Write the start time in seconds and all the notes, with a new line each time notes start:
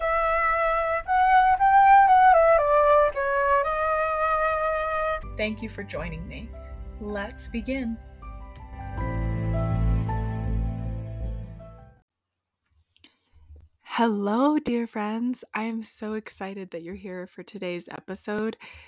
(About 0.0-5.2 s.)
0.00 E5
1.05 F#5
1.58 G5
2.07 F#5
2.33 E5
2.58 D5
3.14 C#5
3.63 D#5